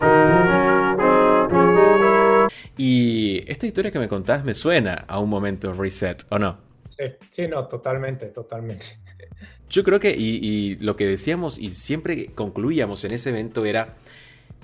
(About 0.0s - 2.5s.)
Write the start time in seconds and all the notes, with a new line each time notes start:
0.00 D#3 D#4 F#4 A#4
0.28 F3
0.47 F#3 C#4
0.97 C4 D#4 G#4
1.49 F3 C#4 G#4 C#5
1.74 G3 D#4
1.99 E4 A#4